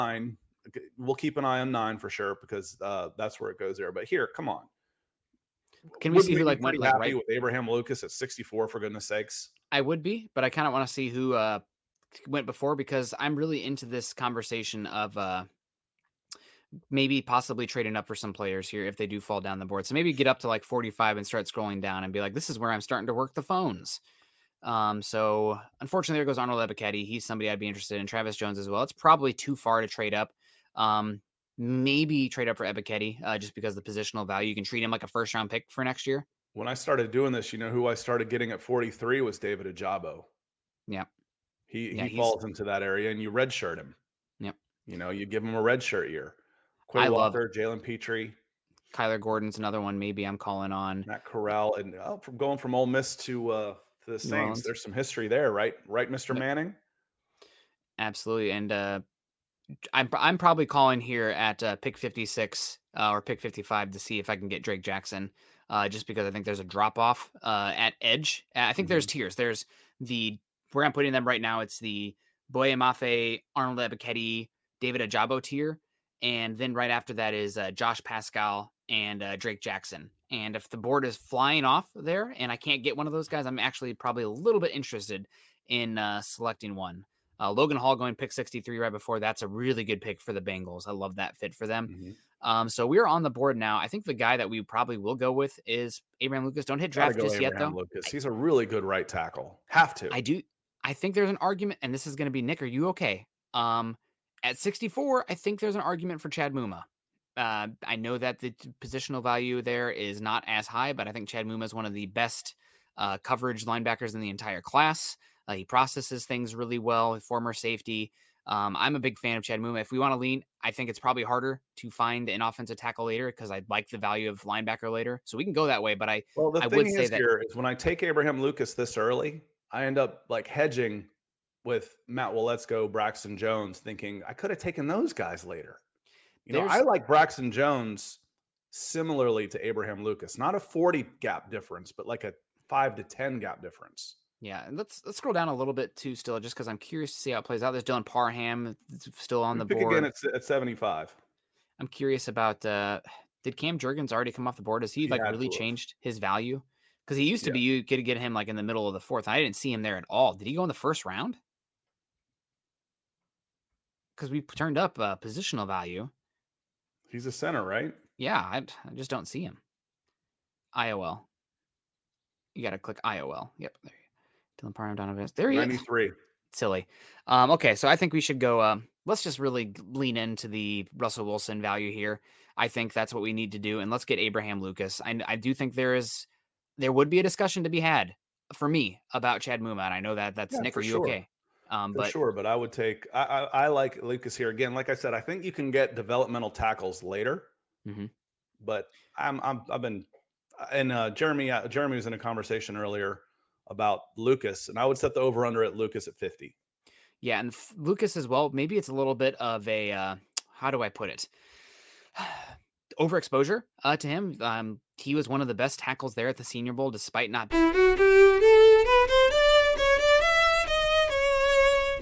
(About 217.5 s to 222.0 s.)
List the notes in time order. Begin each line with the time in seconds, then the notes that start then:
217.52 E4
217.73 F#4
217.97 G4
218.40 A4
218.85 B4
219.08 C5
219.30 D5
219.77 C#5
219.99 D5
220.21 E5
220.67 D#5
221.09 C#5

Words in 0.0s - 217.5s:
nine we'll keep an eye on nine for sure because uh, that's where it goes there. But here, come on. Can we Wouldn't see who like went like right with Abraham Lucas at 64 for goodness sakes? I would be, but I kind of want to see who uh, went before because I'm really into this conversation of uh, maybe possibly trading up for some players here if they do fall down the board. So maybe get up to like 45 and start scrolling down and be like, this is where I'm starting to work the phones. Um, so unfortunately, there goes Arnold Ebiketie. He's somebody I'd be interested in. Travis Jones as well. It's probably too far to trade up. Um, maybe trade up for Ebiketie uh, just because the positional value. You can treat him like a first round pick for next year. When I started doing this, you know who I started getting at 43 was David Ojabo. Yeah. He yeah, he falls into that area and you redshirt him. Yep. You know, you give him a red shirt year. Quay I Walker, Jalen Pitre. Kyler Gordon's another one. Maybe I'm calling on Matt Corral and oh, from going from Ole Miss to uh to the Saints. There's some history there, right? Right, Mr. Yep. Manning. Absolutely, and uh, I'm I'm probably calling here at uh, pick 56 uh, or pick 55 to see if I can get Drake Jackson, uh, just because I think there's a drop off uh, at edge. I think mm-hmm. there's tiers. There's the where I'm putting them right now. It's the Boye Mafe, Arnold Ebiketie, David Ojabo tier, and then right after that is uh, Josh Paschal and uh, Drake Jackson. And if the board is flying off there and I can't get one of those guys, I'm actually probably a little bit interested in selecting one. Uh, Logan Hall going pick 63 right before. That's a really good pick for the Bengals. I love that fit for them. Mm-hmm. Um, so we're on the board now. I think the guy that we probably will go with is Abraham Lucas. Don't hit draft just Abraham yet, though. Lucas. He's a really good right tackle. Have to. I do. I think there's an argument, and this is going to be Nick. Are you okay? Um, at 64, I think there's an argument for Chad Muma. Uh, I know that the positional value there is not as high, but I think Chad Muma is one of the best uh, coverage linebackers in the entire class. Uh, he processes things really well. Former safety. Um, I'm a big fan of Chad Muma. If we want to lean, I think it's probably harder to find an offensive tackle later because I like the value of linebacker later. So we can go that way. But I, well, the I thing would say that here is when I take Abraham Lucas this early, I end up like hedging with Matt Waletzko, Braxton Jones, thinking I could have taken those guys later. You know, I like Braxton Jones similarly to Abraham Lucas, not a 40 gap difference, but like a five to 10 gap difference. Yeah, and let's let's scroll down a little bit too, still, just because I'm curious to see how it plays out. There's Dylan Parham still on the board again at, at 75. I'm curious about uh, did Cam Jurgens already come off the board? Has he, like really changed his value? Because he used to Yeah. be you could get him like in the middle of the fourth. I didn't see him there at all. Did he go in the first round? Because we turned up uh, positional value. He's a center, right? Yeah, I, I just don't see him. IOL. You got to click IOL. Yep. There you Dylan Parham, Donovan. There he is. 93. Silly. Um, okay, so I think we should go. Uh, let's just really lean into the Russell Wilson value here. I think that's what we need to do, and let's get Abraham Lucas. I, I do think there is, there would be a discussion to be had for me about Chad Muma. And I know that that's Yeah, Nick. Are you sure. okay? Um, For but sure, but I would take. I, I I like Lucas here again. Like I said, I think you can get developmental tackles later. Mhm. But I'm I'm I've been and uh, Jeremy uh, Jeremy was in a conversation earlier about Lucas, and I would set the over under at Lucas at 50. Yeah, and f- Lucas as well. Maybe it's a little bit of a uh, how do I put it? Overexposure uh, to him. Um, he was one of the best tackles there at the Senior Bowl, despite not